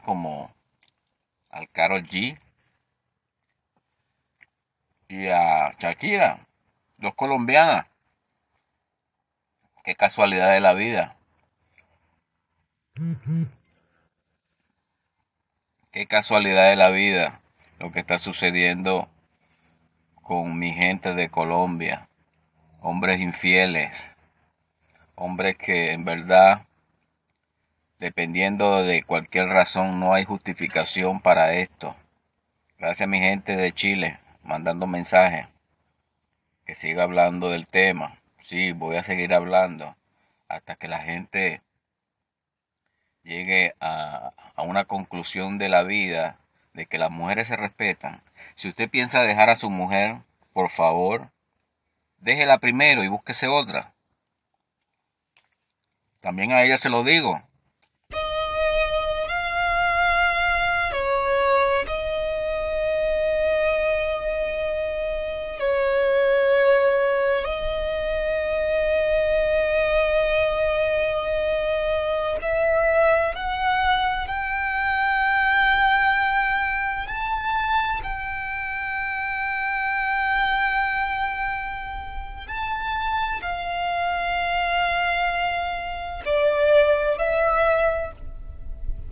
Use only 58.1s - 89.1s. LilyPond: \new Staff \with { instrumentName = "violin" } { \time 4/4 \tempo 4 = 64 dis''4~ dis''16 f''4.~ f''16 cis''4 | dis''1 | cis''2 dis''2~ | dis''2.~ dis''16 e''8.~ |
e''16 fis''4 g''2~ g''8.~ | g''16 a''4 g''2~ g''8.~ | g''2 a''4 f''4~ | f''2 d''4 e''4 | }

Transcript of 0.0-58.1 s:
Como al Karol G y a Shakira, dos colombianas. Qué casualidad de la vida. Qué casualidad de la vida lo que está sucediendo con mi gente de Colombia. Hombres infieles. Hombres que en verdad, dependiendo de cualquier razón, no hay justificación para esto. Gracias a mi gente de Chile mandando mensajes, que siga hablando del tema. Sí, voy a seguir hablando hasta que la gente llegue a, a, una conclusión de la vida de que las mujeres se respetan. Si usted piensa dejar a su mujer, por favor, déjela primero y búsquese otra. También a ella se lo digo.